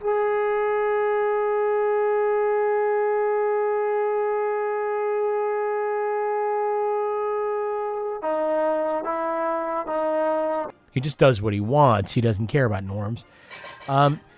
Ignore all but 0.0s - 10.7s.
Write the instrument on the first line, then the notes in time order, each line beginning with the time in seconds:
trombone
0.00 G#4
8.22 D#4
9.04 E4
9.86 D#4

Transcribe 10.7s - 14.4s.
he just does what he wants. He doesn't care about norms. Um,